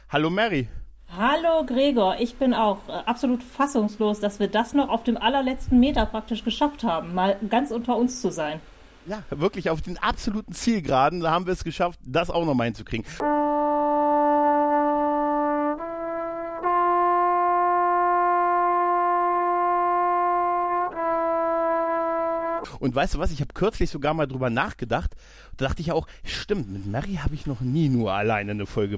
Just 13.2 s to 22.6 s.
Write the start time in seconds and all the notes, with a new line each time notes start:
13.20 D4
15.77 E4
16.62 F4
20.91 E4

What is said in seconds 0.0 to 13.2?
Hallo Mary. Hallo Gregor, ich bin auch äh, absolut fassungslos, dass wir das noch auf dem allerletzten Meter praktisch geschafft haben, mal ganz unter uns zu sein. Ja, wirklich auf den absoluten Zielgeraden da haben wir es geschafft, das auch noch mal hinzukriegen.